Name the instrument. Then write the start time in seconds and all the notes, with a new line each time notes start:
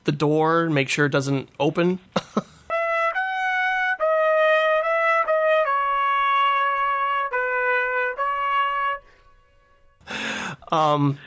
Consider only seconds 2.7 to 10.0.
trumpet
2.70 E5
3.14 F#5
3.99 D#5
4.82 E5
5.26 D#5
5.65 C#5
7.31 B4
8.17 C#5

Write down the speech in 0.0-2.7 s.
the door, make sure it doesn't open.